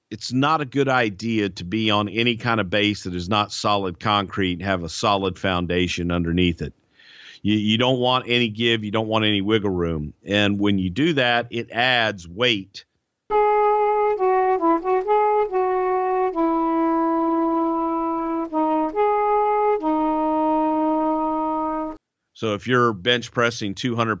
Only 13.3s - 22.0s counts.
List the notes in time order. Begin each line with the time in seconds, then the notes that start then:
13.30 G#4
14.16 F#4
14.58 E4
14.81 F#4
15.04 G#4
15.48 F#4
16.31 E4
18.49 D#4
18.92 G#4
19.78 D#4